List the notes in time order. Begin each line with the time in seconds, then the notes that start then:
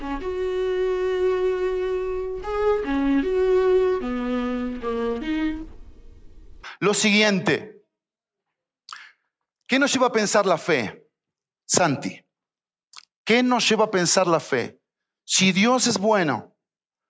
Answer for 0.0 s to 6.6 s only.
0.00 C#4
0.21 F#4
2.43 G#4
2.84 C#4
3.23 F#4
4.00 B3
4.82 A#3
5.21 D#4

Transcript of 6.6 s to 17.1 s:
lo siguiente. ¿Qué nos lleva a pensar la fe? Santi, ¿qué nos lleva a pensar la fe? Si Dios es bueno,